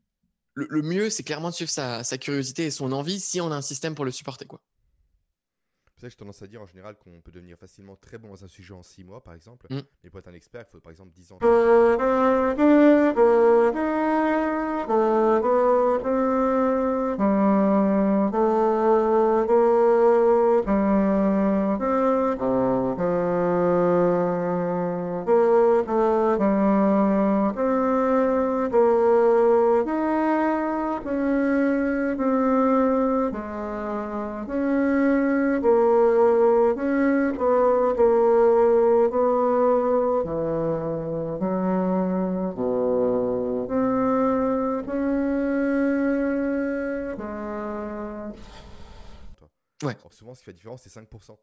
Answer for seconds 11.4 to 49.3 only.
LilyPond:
\new Staff \with { instrumentName = "bassoon" } { \time 4/4 \tempo 4 = 52 ais8 c'8 d'8 ais8 dis'4 a8 b8 | c'4 g4 a4 ais4 | g4 c'8 c8 f2 | ais8 a8 g4 c'4 ais4 |
dis'4 cis'4 c'4 gis4 | cis'4 ais4 cis'8 b8 ais4 | b4 e4 fis4 b,4 | c'4 cis'2 gis4 | }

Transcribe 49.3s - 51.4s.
Toi. Ouais. souvent, ce qui fait la différence, c'est 5%.